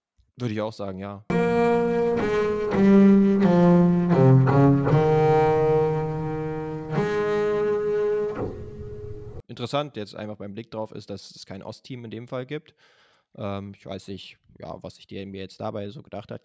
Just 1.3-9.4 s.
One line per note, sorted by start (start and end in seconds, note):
1.30 2.18 A#3
2.20 2.73 G#3
2.74 3.44 G3
3.44 4.13 F3
4.13 4.48 C3
4.50 4.86 C#3
4.90 6.95 D#3
6.95 8.37 G#3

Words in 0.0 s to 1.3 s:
Würde ich auch sagen, ja.